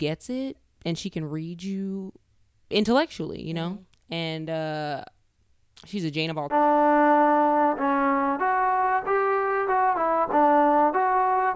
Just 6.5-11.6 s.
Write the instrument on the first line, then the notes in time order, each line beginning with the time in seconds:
trombone
6.50 D4
7.77 C#4
8.39 F#4
9.06 G4
9.67 F#4
9.96 E4
10.31 D4
10.93 F#4